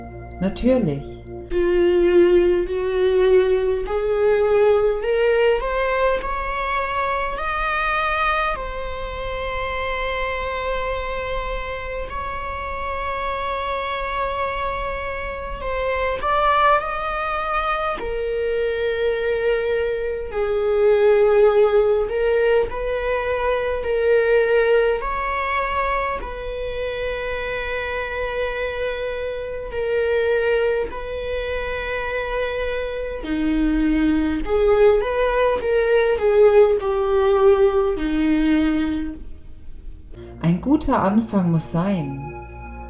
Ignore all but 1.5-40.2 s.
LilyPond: \new Staff \with { instrumentName = "viola" } { \time 4/4 \tempo 4 = 51 f'4 fis'4 gis'4 ais'8 c''8 | cis''4 dis''4 c''2~ | c''4 cis''2. | c''8 d''8 dis''4 ais'2 |
gis'4. ais'8 b'4 ais'4 | cis''4 b'2. | ais'4 b'2 dis'4 | gis'8 b'8 ais'8 gis'8 g'4 dis'4 | }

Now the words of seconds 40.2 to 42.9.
Ein guter Anfang muss sein.